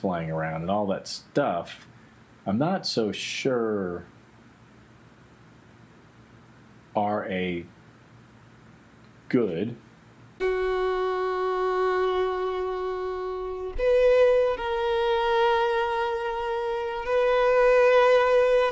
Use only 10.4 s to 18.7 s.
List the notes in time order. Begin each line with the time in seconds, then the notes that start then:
10.40 F#4
13.78 B4
14.57 A#4
17.05 B4